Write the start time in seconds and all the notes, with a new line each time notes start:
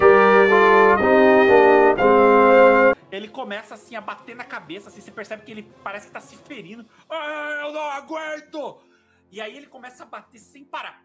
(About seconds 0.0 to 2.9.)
0.00 G3 G4 A#4 D5
0.48 F4 A4
0.96 C4 D#4 G4 D#5
1.47 A#3 D4
1.97 G#3 C4 C5 F5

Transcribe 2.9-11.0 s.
Ele começa assim a bater na cabeça, assim, você percebe que ele parece que tá se ferindo. Ah, eu não aguento! E aí ele começa a bater sem parar.